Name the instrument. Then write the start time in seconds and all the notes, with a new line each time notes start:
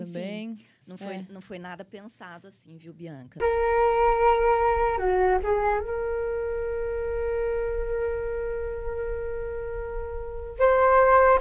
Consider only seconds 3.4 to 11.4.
flute
3.40 A#4
4.98 F#4
5.43 G#4
5.79 A#4
10.59 C5